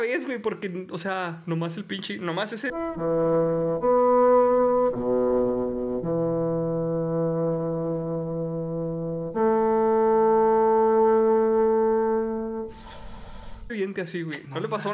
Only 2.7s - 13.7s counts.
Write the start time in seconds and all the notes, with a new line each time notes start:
2.70 E4
2.96 E3
3.80 B3
4.92 B2
6.01 E3
9.33 A3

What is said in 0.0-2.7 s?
vez, güey, porque, o sea, nomás el pinche, nomás ese